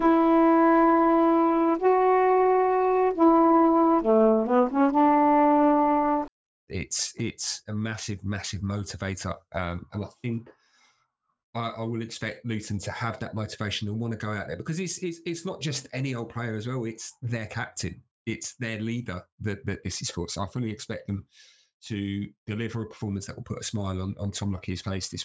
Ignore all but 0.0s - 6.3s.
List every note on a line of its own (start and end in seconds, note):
0.00 1.77 E4
1.78 3.12 F#4
3.14 4.01 E4
4.01 4.46 A3
4.46 4.68 B3
4.70 4.91 C#4
4.91 6.25 D4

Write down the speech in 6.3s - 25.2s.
it's it's a massive, massive motivator. Um, and I think I, I, will expect Luton to have that motivation and want to go out there because it's, it's it's not just any old player as well. It's their captain, it's their leader that, that this is for. So I fully expect them to deliver a performance that will put a smile on, on Tom Lockyer's face this